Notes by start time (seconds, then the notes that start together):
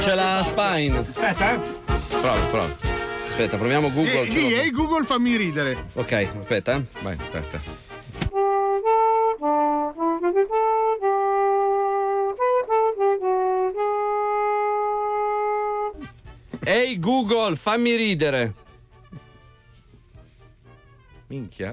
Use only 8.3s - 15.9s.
8.30 G4
8.81 A4
9.38 D4
9.94 E4
10.19 F4
10.32 G4
10.48 A4
10.98 G4
12.37 B4
12.67 A4
12.95 G4
13.17 F#4
13.73 G#4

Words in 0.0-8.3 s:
c'è la Spine. Aspetta, eh. Prova, prova. Aspetta, proviamo Google. Di, di, ehi Google fammi ridere. Ok, aspetta. eh. Vai, aspetta.